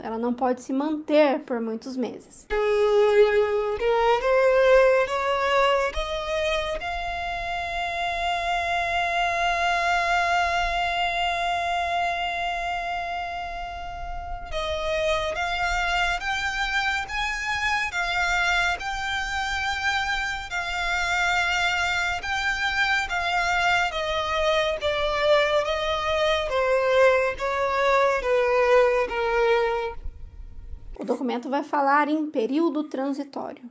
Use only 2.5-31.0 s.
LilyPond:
\new Staff \with { instrumentName = "violin" } { \time 4/4 \tempo 4 = 70 gis'4. ais'8 c''4 cis''4 | dis''4 f''2.~ | f''1~ | f''2 dis''4 f''4 |
g''4 gis''4 f''4 g''4~ | g''4 f''2 g''4 | f''4 dis''4 d''4 dis''4 | c''4 cis''4 b'4 ais'4 | }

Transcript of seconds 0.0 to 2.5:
Ela não pode se manter por muitos meses.